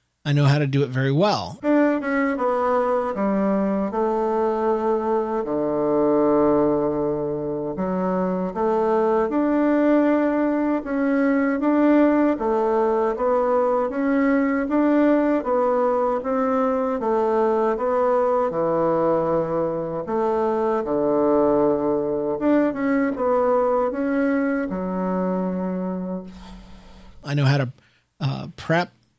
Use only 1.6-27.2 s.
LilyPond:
\new Staff \with { instrumentName = "bassoon" } { \time 4/4 \tempo 4 = 78 d'8 cis'8 b4 g4 a4~ | a4 d2. | fis4 a4 d'2 | cis'4 d'4 a4 b4 |
cis'4 d'4 b4 c'4 | a4 b4 e2 | a4 d2 d'8 cis'8 | b4 cis'4 fis2 | }